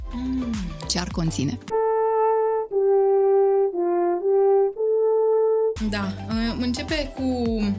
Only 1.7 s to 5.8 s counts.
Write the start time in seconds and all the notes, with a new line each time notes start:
1.70 A4
2.71 G4
3.72 F4
4.21 G4
4.76 A4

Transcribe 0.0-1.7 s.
Mm. Ce ar conține?